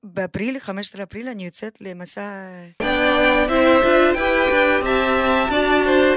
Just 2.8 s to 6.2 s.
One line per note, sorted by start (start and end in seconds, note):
2.80 3.48 B3
2.80 3.49 D4
2.80 3.49 D5
2.80 3.47 G5
3.48 3.82 C4
3.48 3.83 E4
3.48 4.16 C5
3.48 4.13 E5
3.83 4.15 D4
3.83 4.17 F4
4.13 4.49 E4
4.13 5.51 G4
4.13 4.83 B4
4.13 4.81 G5
4.51 4.81 D4
4.81 5.48 C4
4.81 5.51 E5
4.81 6.16 A5
5.49 6.16 D4
5.49 6.16 F#4
5.49 5.84 D5
5.85 6.16 C5